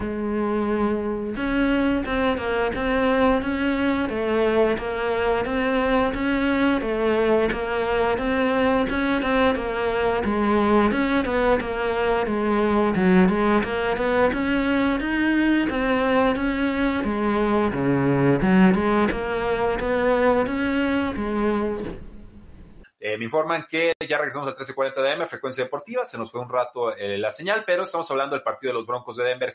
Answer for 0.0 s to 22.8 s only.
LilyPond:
\new Staff \with { instrumentName = "cello" } { \time 4/4 \tempo 4 = 88 gis2 cis'4 c'8 ais8 | c'4 cis'4 a4 ais4 | c'4 cis'4 a4 ais4 | c'4 cis'8 c'8 ais4 gis4 |
cis'8 b8 ais4 gis4 fis8 gis8 | ais8 b8 cis'4 dis'4 c'4 | cis'4 gis4 cis4 fis8 gis8 | ais4 b4 cis'4 gis4 | }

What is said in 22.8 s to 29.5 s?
Eh, me informan que ya regresamos al 1340 de M, frecuencia deportiva, se nos fue un rato eh, la señal, pero estamos hablando del partido de los Broncos de Denver